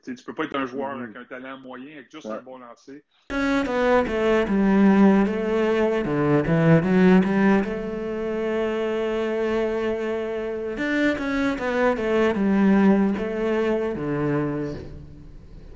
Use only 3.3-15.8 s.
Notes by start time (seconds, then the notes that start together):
3.30 C#4
3.66 B3
4.07 A3
4.47 G3
5.26 A3
6.05 D3
6.47 E3
6.83 F#3
7.24 G3
7.64 A3
10.77 D4
11.18 C#4
11.58 B3
11.97 A3
12.35 G3
13.17 A3
13.95 D3